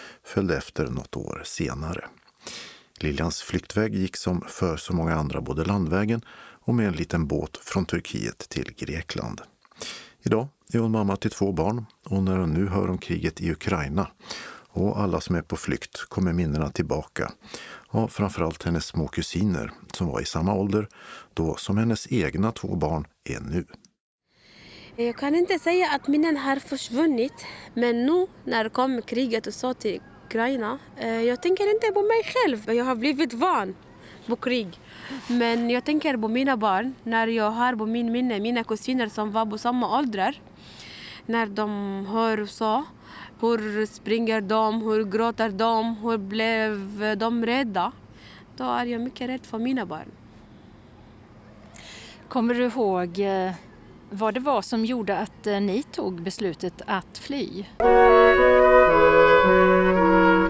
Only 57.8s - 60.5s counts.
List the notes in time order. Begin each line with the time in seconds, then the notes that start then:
57.80 A#3 F#4 C#5 F#5
58.07 E5
58.35 B3 D#5
58.62 B4
58.86 E3 G#4 C#5
59.43 F#3 F#4
59.94 E4 A#4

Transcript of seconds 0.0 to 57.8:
följde efter något år senare. Liljans flyktväg gick som för så många andra både landvägen och med en liten båt från Turkiet till Grekland. Idag är hon mamma till två barn och när hon nu hör om kriget i Ukraina och alla som är på flykt kommer minnena tillbaka av framförallt hennes små kusiner som var i samma ålder då som hennes egna två barn är nu. Jag kan inte säga att minnen har försvunnit men nu när kom kriget och så till Ukraina. Eh, jag tänker inte på mig själv. Jag har blivit van på krig. Men jag tänker på mina barn. När jag har på min minne mina kusiner som var på samma ålder. När de hör så. Hur springer de? Hur gråter de? Hur blev de rädda? Då är jag mycket rädd för mina barn. Kommer du ihåg eh, vad det var som gjorde att eh, ni tog beslutet att fly?